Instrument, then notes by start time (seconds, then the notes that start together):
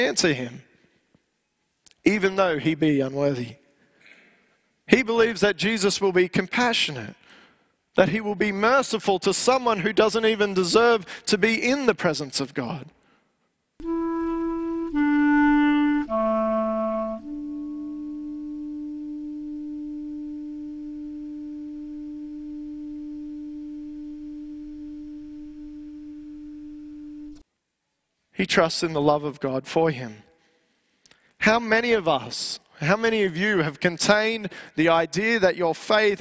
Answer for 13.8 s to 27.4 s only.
clarinet
13.80 E4
14.92 D4
16.06 A3
17.19 D4